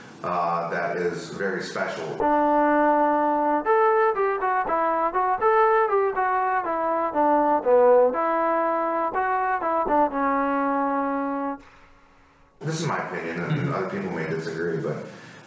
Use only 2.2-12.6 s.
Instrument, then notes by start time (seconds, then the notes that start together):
trombone
2.20 D4
3.65 A4
4.15 G4
4.41 F#4
4.67 E4
5.13 F#4
5.41 A4
5.89 G4
6.15 F#4
6.64 E4
7.13 D4
7.64 B3
8.13 E4
9.14 F#4
9.61 E4
9.88 D4
10.10 C#4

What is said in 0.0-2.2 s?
uh, that is very special.